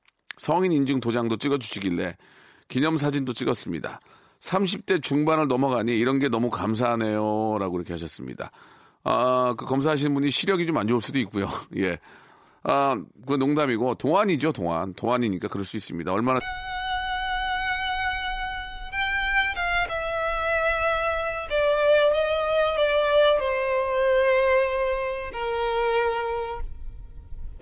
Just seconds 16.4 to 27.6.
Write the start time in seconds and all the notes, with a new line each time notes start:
16.40 F#5
18.91 G5
19.55 F5
19.88 E5
21.49 D5
22.13 D#5
22.77 D5
23.39 C5
25.32 A#4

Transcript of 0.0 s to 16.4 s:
성인 인증 도장도 찍어주시길래 기념 사진도 찍었습니다. 30대 중반을 넘어가니 이런 게 너무 감사하네요. 라고 이렇게 하셨습니다. 아, 그 검사하시는 분이 시력이 좀안 좋을 수도 있고요. 예. 아, 그 농담이고, 동안이죠, 동안. 동안이니까 그럴 수 있습니다. 얼마나